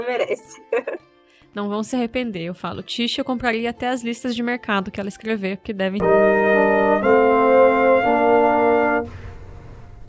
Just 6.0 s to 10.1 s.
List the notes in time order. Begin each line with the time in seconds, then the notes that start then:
6.00 G3 D#4 A#4 D#5
6.53 D4
7.00 A3 C4 C5 F5
8.02 A#3 D4 A#4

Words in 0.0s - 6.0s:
merece. Não vão se arrepender, eu falo. Tish, eu compraria até as listas de mercado que ela escrever, porque devem